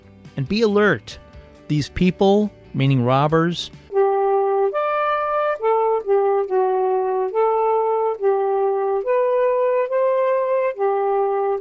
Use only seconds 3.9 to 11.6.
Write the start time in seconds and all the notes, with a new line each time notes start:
3.90 G4
4.71 D5
5.59 A4
6.03 G4
6.46 F#4
7.31 A4
8.17 G4
9.03 B4
9.89 C5
10.74 G4